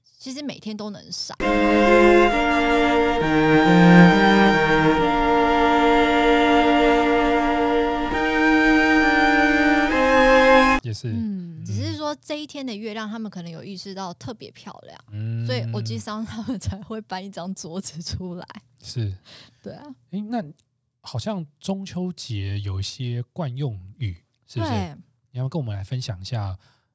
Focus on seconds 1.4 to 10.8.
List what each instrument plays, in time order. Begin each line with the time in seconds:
1.40 cello G#3, viola D#4, violin C5 F5
1.85 viola F4
2.30 cello A#3, viola D4, violin A#4
3.19 cello D#3, viola D#4, violin G5
3.65 cello F3
4.12 cello G3
4.53 cello D#3
4.97 cello A#3, viola D4, violin F5
8.11 viola D#4, cello D#4, violin G5
9.01 cello D4
9.89 cello C4, violin C5 G#5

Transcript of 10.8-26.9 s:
也是，嗯只是说这一天的月亮，他们可能有意识到特别漂亮，嗯所以欧吉桑他们才会搬一张桌子出来。是，对啊，诶，那好像中秋节有一些惯用语，是不是？你要不要跟我们来分享一下，